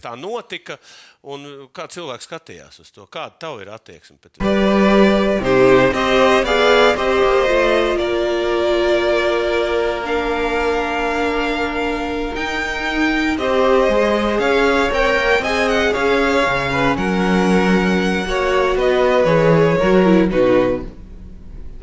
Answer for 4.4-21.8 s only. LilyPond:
<<
  \new Staff \with { instrumentName = "violin" } { \time 4/4 \tempo 4 = 117 d''2 c''4 dis''4 | f''4 dis''2 d''4~ | d''2. f''4~ | f''2.~ f''8 g''8~ |
g''4. dis''2 f''8~ | f''8 g''4 gis''8 fis''8 f''4.~ | f''8 fis''2.~ fis''8 | dis''4 cis''2 b'4 | }
  \new Staff \with { instrumentName = "violin" } { \time 4/4 b'2 g'4 c''4 | d''4 c''2 ais'4~ | ais'1~ | ais'1~ |
ais'4. c''2 cis''8~ | cis''4. dis''4 cis''4. | b'8 ais'2~ ais'8 cis''4 | b'2 ais'4 fis'4 | }
  \new Staff \with { instrumentName = "viola" } { \time 4/4 g'2 dis'4 g'4 | gis'4 g'4 f'2~ | f'2. d'4~ | d'2.~ d'8 dis'8~ |
dis'4. g'4 gis'4.~ | gis'8 ais'4 gis'2 cis'8~ | cis'2. fis'4~ | fis'4 gis'4 fis'8 e'8 dis'4 | }
  \new Staff \with { instrumentName = "cello" } { \time 4/4 g2 c4 c'4 | b4 c'8 ais8 a4 ais4~ | ais1~ | ais2.~ ais8 dis'8~ |
dis'4. c'4 gis4 cis'8~ | cis'8 c'8 ais8 c'4 cis'4 cis8~ | cis8 fis2~ fis8 ais4 | b4 e4 fis4 b,4 | }
>>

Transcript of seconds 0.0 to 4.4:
tā notika, un kā cilvēks skatījās uz to? Kāda tev ir attieksme pret